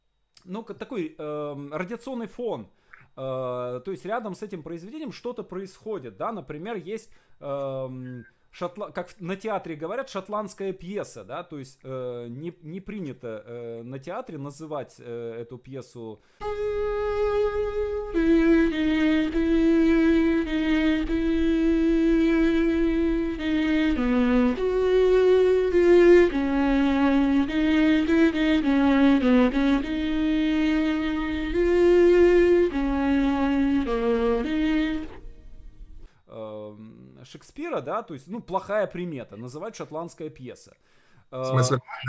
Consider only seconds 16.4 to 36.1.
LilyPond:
\new Staff \with { instrumentName = "viola" } { \time 4/4 \tempo 4 = 103 gis'2. e'4 | dis'4 e'2 dis'4 | e'1 | dis'4 b4 fis'2 |
f'4 cis'2 dis'4 | e'8 dis'8 cis'4 b8 cis'8 dis'4~ | dis'2 f'2 | cis'2 ais4 dis'4 | }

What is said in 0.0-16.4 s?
ну, такой э, радиационный фон. Э, то есть рядом с этим произведением что-то происходит, да, например, есть... Э, шотла... как на театре говорят, шотландская пьеса, да, то есть э, не, не принято э, на театре называть э, эту пьесу